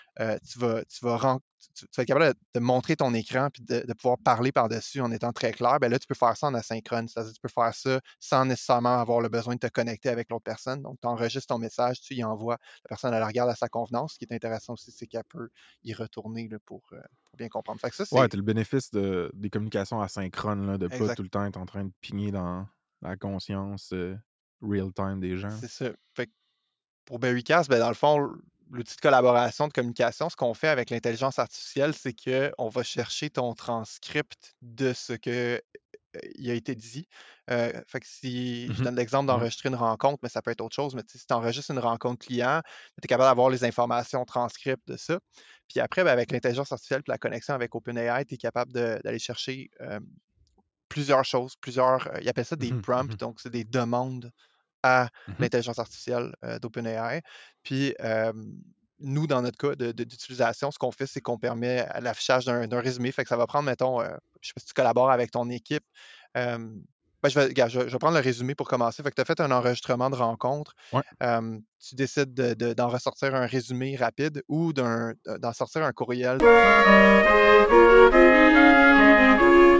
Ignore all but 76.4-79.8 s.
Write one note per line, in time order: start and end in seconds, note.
76.40 76.61 A#3
76.40 77.26 A#4
76.40 77.25 C#5
76.40 76.84 F5
76.62 76.83 G#3
76.84 77.23 G3
76.84 77.67 D#5
77.23 77.65 G#3
77.23 77.71 G#4
77.23 77.67 C5
77.67 78.11 A#3
77.67 77.89 F4
77.67 78.11 A#4
77.67 78.09 C#5
77.89 78.10 F#4
78.11 78.51 C4
78.11 78.33 F4
78.11 79.79 G#4
78.11 78.53 D#5
78.33 78.74 D#4
78.51 78.94 C#4
78.51 78.96 F5
78.74 79.16 C#4
78.97 79.39 G#3
78.97 79.37 D#5
79.16 79.37 C4
79.37 79.79 C#3
79.37 79.79 F4
79.37 79.79 C#5